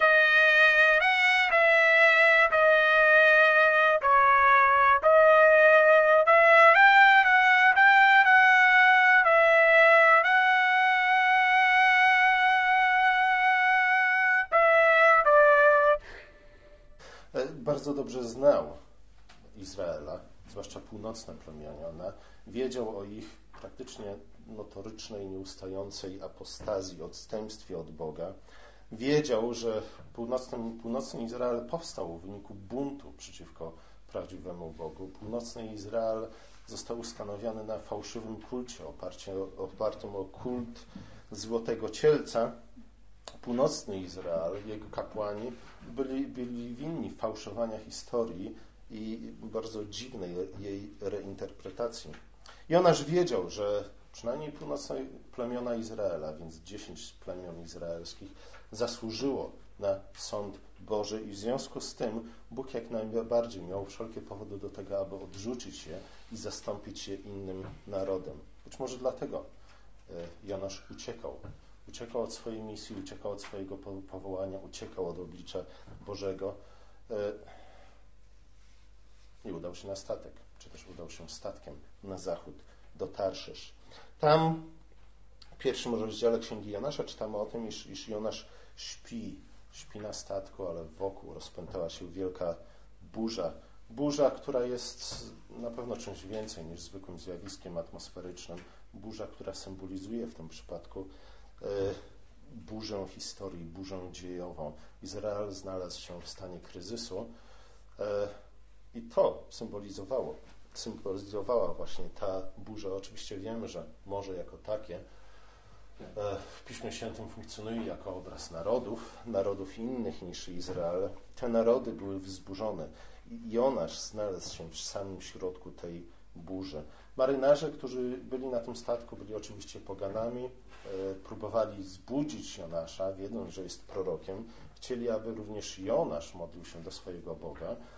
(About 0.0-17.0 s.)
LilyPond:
\new Staff \with { instrumentName = "trumpet" } { \time 4/4 \tempo 4 = 120 dis''2 fis''4 e''4~ | e''4 dis''2. | cis''2 dis''2~ | dis''8 e''4 g''4 fis''4 g''8~ |
g''8 fis''2 e''4.~ | e''8 fis''2.~ fis''8~ | fis''1~ | fis''4 e''4. d''4. | }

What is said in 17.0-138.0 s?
y, bardzo dobrze znał Izraela, zwłaszcza północne plemiona, wiedział o ich praktycznie notorycznej, nieustającej apostazji, odstępstwie od Boga. Wiedział, że północny, północny Izrael powstał w wyniku buntu przeciwko prawdziwemu Bogu. Północny Izrael został ustanowiony na fałszywym kulcie opartym o kult Złotego Cielca. Północny Izrael, jego kapłani byli, byli winni fałszowania historii i bardzo dziwnej jej reinterpretacji. Jonasz wiedział, że przynajmniej północne plemiona Izraela, więc dziesięć plemion izraelskich, zasłużyło na sąd Boży i w związku z tym Bóg jak najbardziej miał wszelkie powody do tego, aby odrzucić je i zastąpić je innym narodem. Być może dlatego e, Jonasz uciekał. Uciekał od swojej misji, uciekał od swojego powołania, uciekał od oblicza Bożego i udał się na statek, czy też udał się statkiem na zachód do Tarszysz. Tam w pierwszym rozdziale Księgi Jonasza czytamy o tym, iż, iż Jonasz śpi śpi na statku, ale wokół rozpętała się wielka burza. Burza, która jest na pewno czymś więcej niż zwykłym zjawiskiem atmosferycznym. Burza, która symbolizuje w tym przypadku e, burzę historii, burzę dziejową. Izrael znalazł się w stanie kryzysu e, i to symbolizowało, symbolizowała właśnie ta burza. Oczywiście wiemy, że morze jako takie E, w Piśmie Świętym funkcjonuje jako obraz narodów, narodów innych niż Izrael. Te narody były wzburzone i Jonasz znalazł się w samym środku tej burzy. Marynarze, którzy byli na tym statku, byli oczywiście poganami, e, próbowali zbudzić Jonasza, wiedząc, że jest prorokiem. Chcieli, aby również Jonasz modlił się do swojego Boga,